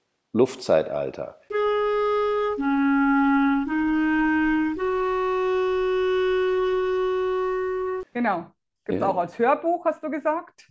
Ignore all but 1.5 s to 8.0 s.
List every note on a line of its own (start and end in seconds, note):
1.50 2.57 G#4
2.57 3.66 C#4
3.66 4.75 D#4
4.75 8.03 F#4